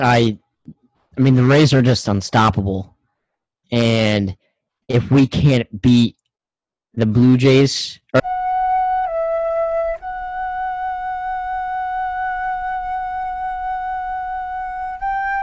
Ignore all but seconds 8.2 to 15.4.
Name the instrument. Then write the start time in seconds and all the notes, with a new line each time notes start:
flute
8.20 F#5
9.06 E5
9.99 F#5
14.99 G5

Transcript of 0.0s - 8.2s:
I. I mean, the Rays are just unstoppable, and if we can't beat the Blue Jays, or